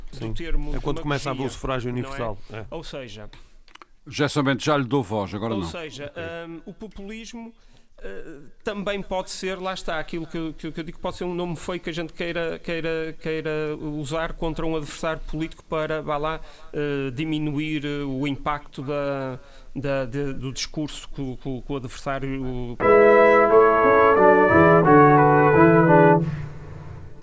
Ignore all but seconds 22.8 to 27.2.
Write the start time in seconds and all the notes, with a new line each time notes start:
22.80 G#3 E4 B4 E5
23.49 A3 A4 C#5
23.83 C#4
24.15 F#3 D4 D5
24.48 E3 E4 G#4
24.84 D3 F#4 A4 C#5
25.17 B4
25.54 E3 E4
25.86 D4 G#4